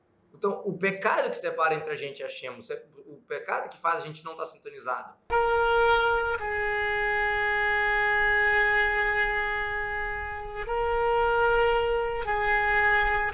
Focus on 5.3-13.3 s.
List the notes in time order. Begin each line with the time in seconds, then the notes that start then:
5.30 A#4
6.39 G#4
10.66 A#4
12.25 G#4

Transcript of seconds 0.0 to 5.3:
Então, o pecado que separa entre a gente e Hashem, o pecado que faz a gente não estar tá sintonizado.